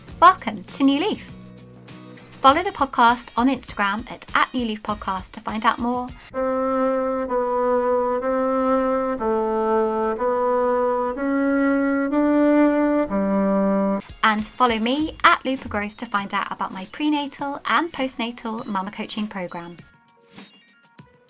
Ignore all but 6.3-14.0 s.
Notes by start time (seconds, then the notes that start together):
6.33 C4
7.28 B3
8.20 C4
9.19 A3
10.17 B3
11.15 C#4
12.10 D4
13.09 G3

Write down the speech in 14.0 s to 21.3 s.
and follow me at Looper Growth to find out about my prenatal and postnatal mama coaching program.